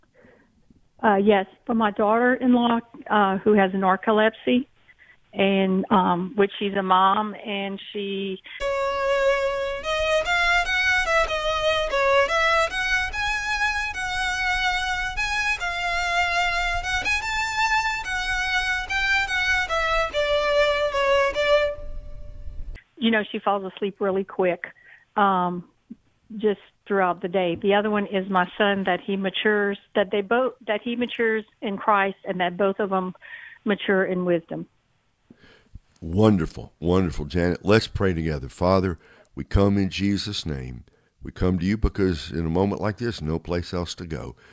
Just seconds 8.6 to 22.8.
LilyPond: \new Staff \with { instrumentName = "violin" } { \time 4/4 \tempo 4 = 146 cis''2. dis''4 | f''4 fis''4 e''8 dis''4. | cis''4 e''4 fis''4 gis''4~ | gis''4 fis''2. |
gis''4 f''2. | fis''8 gis''8 a''2 fis''4~ | fis''4 g''4 fis''4 e''4 | d''2 cis''4 d''4 | }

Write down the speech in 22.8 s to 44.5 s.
you know, she falls asleep really quick, um, just throughout the day. The other one is my son that he matures, that they both that he matures in Christ, and that both of them mature in wisdom. Wonderful, wonderful, Janet. Let's pray together. Father, we come in Jesus' name. We come to you because in a moment like this, no place else to go.